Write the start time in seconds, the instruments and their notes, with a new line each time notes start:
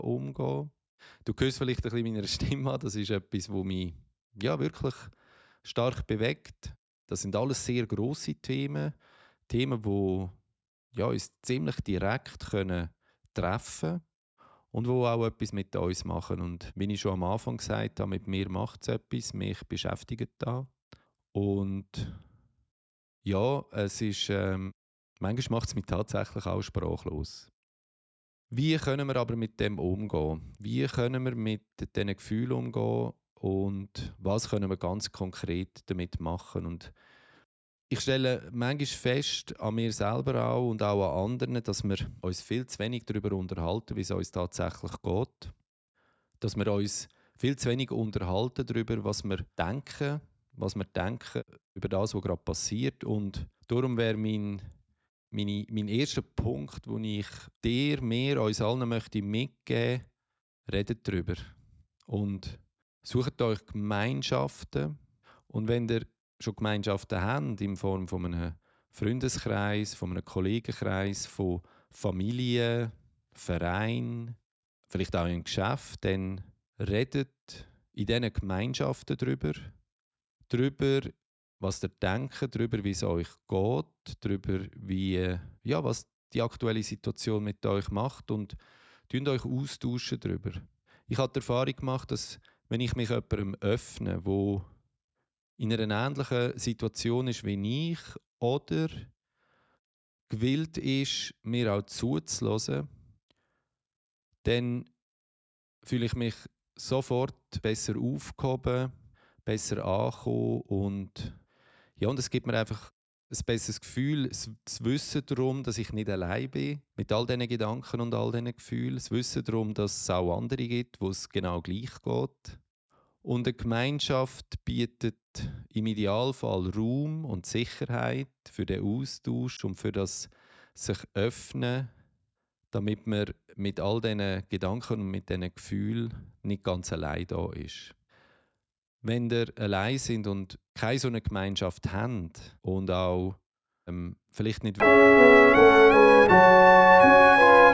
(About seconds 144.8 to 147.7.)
144.80 trombone C#4, tuba C#4, horn G#4, trumpet E5
145.17 tuba B3
145.54 tuba A3, horn A4, trumpet F#5
145.90 tuba G#3, horn B4, trumpet G#5
146.28 tuba F#3, trombone F#4, horn C#5, trumpet A5
147.00 tuba C#4, trumpet G#5
147.37 trombone F4, horn B4